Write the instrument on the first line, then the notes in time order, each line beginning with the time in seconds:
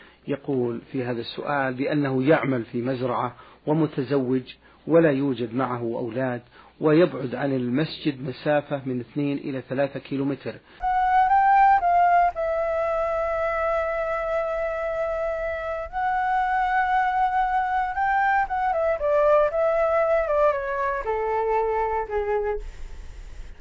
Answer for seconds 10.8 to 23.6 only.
flute
10.80 F#5
11.28 G5
11.80 F5
12.34 E5
15.89 F#5
17.94 G5
18.48 F#5
18.72 E5
18.99 D5
19.50 E5
20.27 D5
20.52 C#5
21.04 A4
22.08 G#4